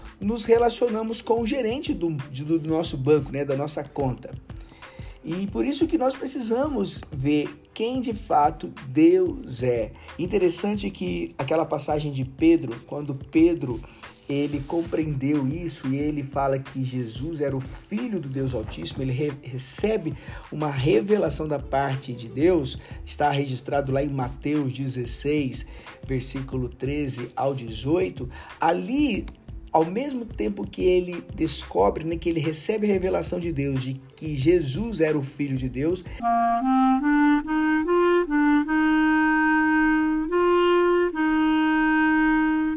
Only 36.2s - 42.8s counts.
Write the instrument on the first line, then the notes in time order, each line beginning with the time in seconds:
clarinet
36.20 A#3
36.60 C4
37.00 D4
37.44 D#4
37.84 F4
38.26 D4
38.65 D#4
40.28 F4
41.12 D#4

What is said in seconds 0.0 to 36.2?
nos relacionamos com o gerente do, do nosso banco, né, da nossa conta. E por isso que nós precisamos ver quem de fato Deus é. Interessante que aquela passagem de Pedro, quando Pedro ele compreendeu isso e ele fala que Jesus era o filho do Deus Altíssimo, ele re recebe uma revelação da parte de Deus, está registrado lá em Mateus 16, versículo 13 ao 18. Ali ao mesmo tempo que ele descobre, né, que ele recebe a revelação de Deus de que Jesus era o Filho de Deus,